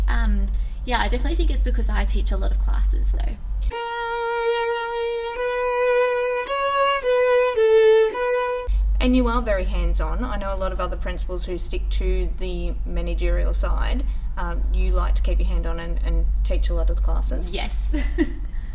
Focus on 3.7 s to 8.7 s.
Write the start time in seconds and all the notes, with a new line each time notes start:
3.71 A#4
5.35 B4
6.47 C#5
7.02 B4
7.55 A4
8.13 B4